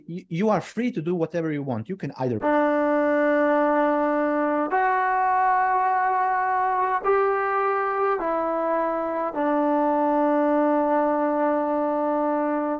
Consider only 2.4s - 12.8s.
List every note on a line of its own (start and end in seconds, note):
2.42 4.70 D4
4.70 7.01 F#4
7.04 8.20 G4
8.20 9.34 E4
9.34 12.80 D4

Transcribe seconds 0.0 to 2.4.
you, are free to do whatever you want. You can either